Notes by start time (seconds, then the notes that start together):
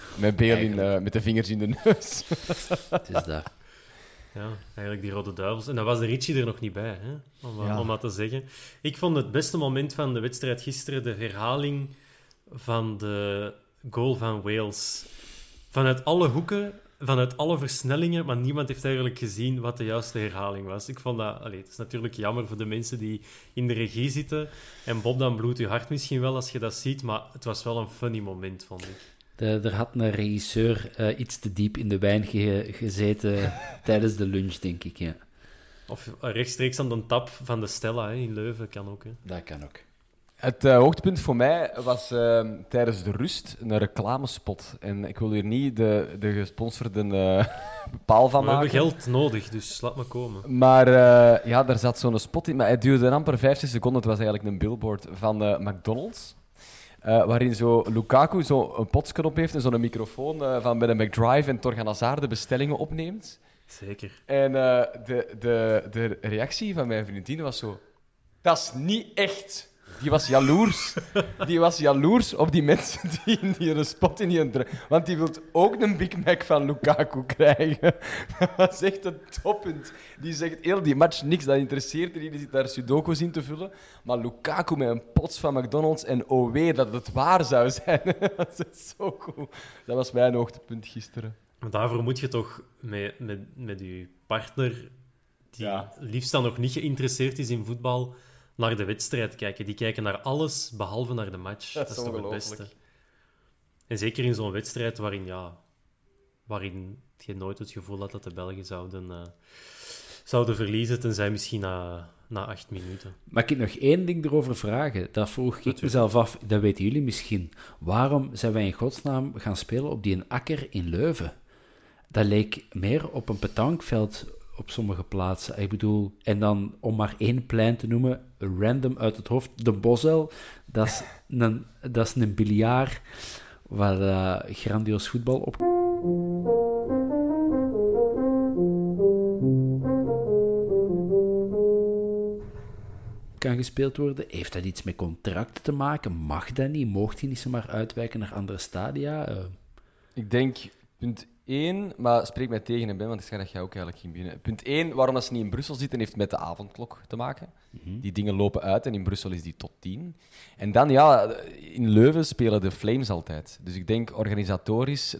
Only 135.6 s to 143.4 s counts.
135.60 F4
136.02 F3
136.45 A#3
136.88 C4
137.09 D4
137.29 D#4
137.51 C4
137.71 G#3
137.94 A#3
138.15 C4
138.55 F3
138.97 G3
139.40 C3
139.83 C4
140.06 A#3
140.25 G#3
140.68 G3
140.88 F3
141.08 G3
141.51 G#3